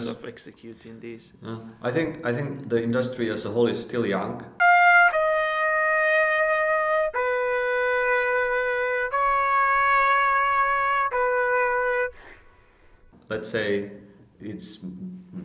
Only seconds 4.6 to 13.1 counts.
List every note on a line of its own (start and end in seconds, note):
4.60 5.10 F5
5.11 7.11 D#5
7.14 9.11 B4
9.11 11.11 C#5
11.11 12.11 B4